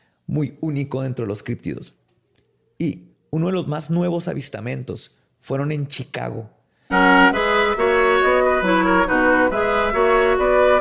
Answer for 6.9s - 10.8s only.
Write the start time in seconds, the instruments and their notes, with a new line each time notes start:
6.90 bassoon F#3, clarinet C#4, oboe A#4, flute F#5
7.31 bassoon G#3, clarinet G#4, oboe B4, flute E5
7.76 bassoon A#3, clarinet F#4, oboe C#5
8.20 bassoon B3, flute D#5
8.45 oboe B4
8.61 bassoon F#3, clarinet E4, flute C#5
8.84 oboe A#4
9.05 bassoon B2, clarinet D#4, oboe F#4, flute B4
9.50 bassoon G#3, clarinet G#4, oboe B4, flute E5
9.92 bassoon A#3, clarinet F#4, oboe C#5
10.37 bassoon B3, oboe B4, flute D5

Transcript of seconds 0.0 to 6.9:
muy único dentro de los críptidos. Y uno de los más nuevos avistamientos fueron en Chicago